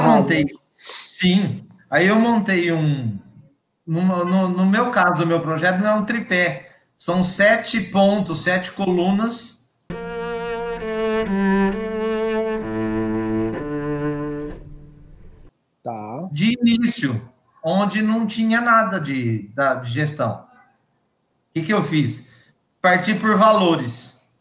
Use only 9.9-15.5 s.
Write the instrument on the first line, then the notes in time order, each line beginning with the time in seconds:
cello
9.90 A#3
10.80 A3
11.27 G3
11.72 A3
12.61 A2
13.58 D3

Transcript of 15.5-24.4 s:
tá. de início, onde não tinha nada de, da, de gestão. O que, que eu fiz? Parti por valores.